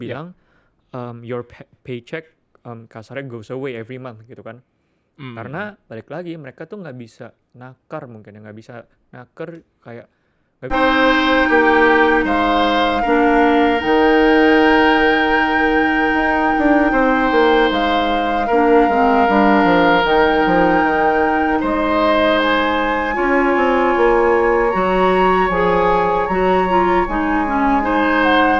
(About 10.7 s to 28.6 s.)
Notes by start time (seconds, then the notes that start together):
10.70 C4 D#4 C5 G5
11.48 A#3 G4
12.24 G#3 C5 F5
13.02 A#3 D4 A#4
13.78 D#3 D#4 G5
16.13 D#4
16.58 D4
16.92 C4 C5
17.31 A#3
17.70 G#3 F5
18.46 A#3 D4 A#4
18.88 G#3 C4
19.27 G3 D4
19.64 F3
20.02 D#3 D#4 G5
20.46 F3
20.82 D#3
21.60 G#3 C5 D#5
22.39 G#5
23.14 C#4 F4 C#5
23.56 C4
23.96 A#3
24.70 F#3 F#4 A#5
25.49 F3 G#4 G#5
26.27 F#3 F#4 A#5
26.68 F4
27.07 G#3 D#4 G#5
27.46 C#4
27.81 D#4 C5
28.22 F#5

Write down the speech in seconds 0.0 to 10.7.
bilang um, your pay- paycheck um, kasarnya goes away every month gitu kan. Mm. Karena balik lagi mereka tuh nggak bisa nakar mungkin ya nggak bisa nakar kayak nggak